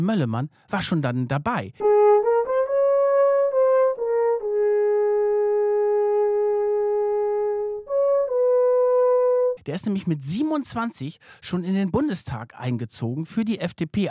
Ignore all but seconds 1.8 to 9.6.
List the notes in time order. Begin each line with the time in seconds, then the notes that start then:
1.80 G#4
2.23 A#4
2.45 C5
2.66 C#5
3.51 C5
3.97 A#4
4.40 G#4
7.86 C#5
8.27 B4